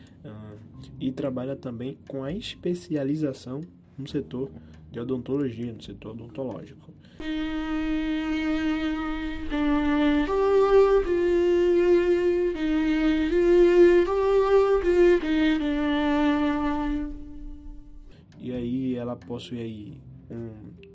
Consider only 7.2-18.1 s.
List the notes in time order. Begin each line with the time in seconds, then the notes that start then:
7.20 D#4
9.51 D4
10.27 G4
11.05 F4
12.54 D#4
13.30 F4
14.06 G4
14.82 F4
15.22 D#4
15.59 D4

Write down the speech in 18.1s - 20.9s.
E aí ela possui aí um,